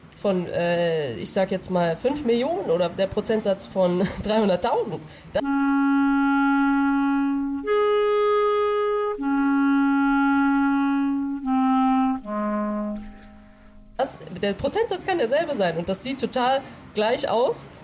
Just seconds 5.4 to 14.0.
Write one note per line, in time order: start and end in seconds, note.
5.40 7.63 C#4
7.63 9.15 G#4
9.18 11.42 C#4
11.42 12.18 C4
12.21 12.97 G#3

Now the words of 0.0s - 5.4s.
von, äh, ich sag jetzt mal, 5 Millionen oder der Prozentsatz von 300.000,